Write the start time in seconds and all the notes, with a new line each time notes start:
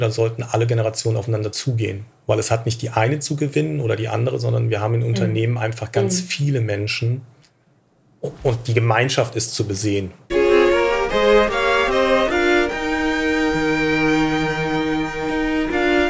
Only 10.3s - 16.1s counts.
10.30 C#4 F4 G#4 C#5
10.48 C4
10.70 A#3 A#4
10.89 G4
11.09 G#3 G#4 C5 D#5
11.48 A#3 G4 C#5 F5
11.86 C4 C5 D#5
12.29 D4 F4 A#4 F5
12.68 D#4 G5
13.53 D#3
15.29 D#4
15.69 D4 F4 F5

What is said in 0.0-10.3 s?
Da sollten alle Generationen aufeinander zugehen, weil es hat nicht die eine zu gewinnen oder die andere, sondern wir haben in mhm. Unternehmen einfach ganz mhm. viele Menschen und die Gemeinschaft ist zu besehen